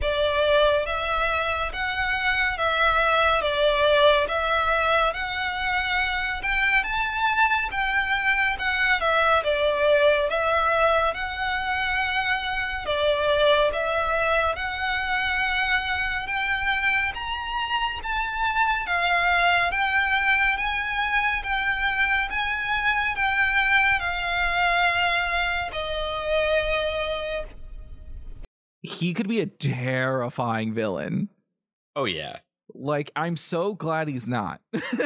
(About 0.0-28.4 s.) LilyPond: \new Staff \with { instrumentName = "violin" } { \time 4/4 \tempo 4 = 70 d''4 e''4 fis''4 e''4 | d''4 e''4 fis''4. g''8 | a''4 g''4 fis''8 e''8 d''4 | e''4 fis''2 d''4 |
e''4 fis''2 g''4 | ais''4 a''4 f''4 g''4 | gis''4 g''4 gis''4 g''4 | f''2 dis''2 | }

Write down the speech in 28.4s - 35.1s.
he could be a terrifying villain. Oh yeah, Like I'm so glad he's not.